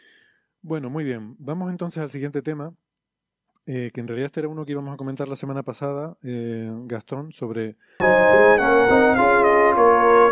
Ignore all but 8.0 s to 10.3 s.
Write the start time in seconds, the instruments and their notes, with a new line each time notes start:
8.00 tuba F#3, trombone D#4, horn C5, trumpet G#5
8.32 tuba G#3
8.57 tuba A#3, trombone C#4, horn A#4, trumpet F#5
8.89 tuba C4, trombone D#4
9.15 tuba C#4, trombone F4, horn G#4, trumpet F5
9.43 trumpet D#5
9.76 tuba A#3, horn A#4, trumpet C#5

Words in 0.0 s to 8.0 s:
Bueno, muy bien. Vamos entonces al siguiente tema, eh, que en realidad este era uno que íbamos a comentar la semana pasada, eh, Gastón, sobre